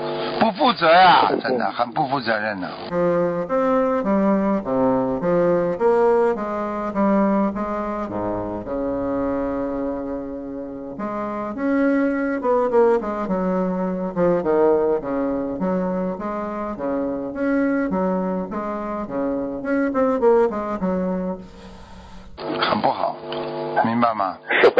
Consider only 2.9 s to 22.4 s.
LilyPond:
\new Staff \with { instrumentName = "bassoon" } { \time 4/4 \tempo 4 = 104 f4 c'4 g4 c4 | f4 ais4 gis4 g4 | gis4 gis,4 cis2~ | cis2 gis4 cis'4~ |
cis'8 b8 ais8 gis8 fis4. f8 | dis4 cis4 fis4 gis4 | cis4 cis'4 fis4 gis4 | cis4 cis'8 c'8 ais8 gis8 fis4 | }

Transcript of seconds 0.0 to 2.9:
不负责啊、真的很不负责任的，